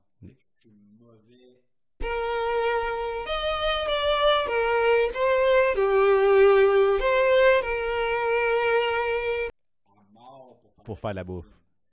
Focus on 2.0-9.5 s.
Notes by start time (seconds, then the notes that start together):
2.02 A#4
3.26 D#5
3.88 D5
4.47 A#4
5.14 C5
5.75 G4
6.99 C5
7.61 A#4